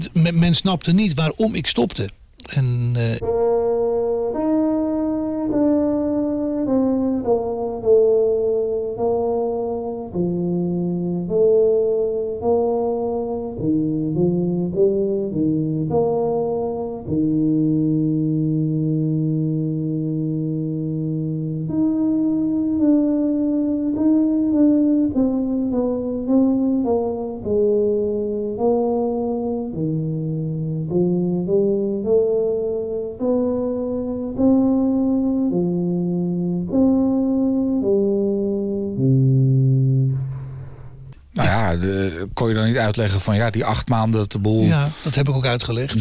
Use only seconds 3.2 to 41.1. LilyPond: \new Staff \with { instrumentName = "tuba" } { \time 4/4 \tempo 4 = 52 ais4 dis'4 d'4 c'8 ais8 | a4 ais4 f4 a4 | ais4 dis8 f8 g8 dis8 ais4 | dis1 |
dis'4 d'4 dis'8 d'8 c'8 b8 | c'8 ais8 gis4 ais4 dis4 | f8 g8 a4 b4 c'4 | f4 c'4 g4 c4 | }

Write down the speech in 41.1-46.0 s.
nou ja, de, kon je dan niet uitleggen van ja, die acht maanden dat de boel ja, dat heb ik ook uitgelegd.